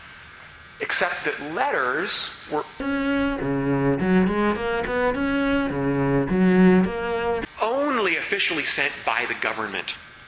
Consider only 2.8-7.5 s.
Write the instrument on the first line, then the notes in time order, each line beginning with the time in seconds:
cello
2.80 C#4
3.41 C#3
4.00 F#3
4.27 G#3
4.55 A#3
4.86 B3
5.14 C#4
5.70 C#3
6.30 F#3
6.84 A#3